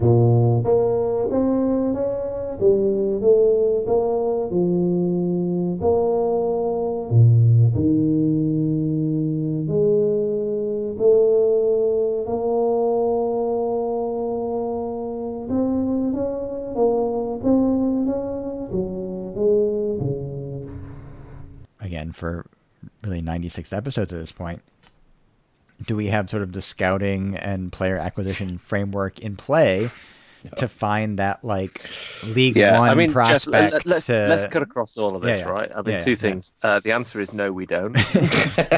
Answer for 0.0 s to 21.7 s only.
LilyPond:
\new Staff \with { instrumentName = "tuba" } { \time 4/4 \tempo 4 = 93 ais,4 ais4 c'4 cis'4 | g4 a4 ais4 f4~ | f4 ais2 ais,4 | dis2. gis4~ |
gis4 a2 ais4~ | ais1 | c'4 cis'4 ais4 c'4 | cis'4 fis4 gis4 cis4 | }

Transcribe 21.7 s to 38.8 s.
again for really 96 episodes at this point. Do we have sort of the scouting and player acquisition framework in play to find that like League Yeah, One I mean, prospect? let, us to- let's cut across all of this, Yeah, yeah. right? I mean, two things. Uh, the answer is no, we don't.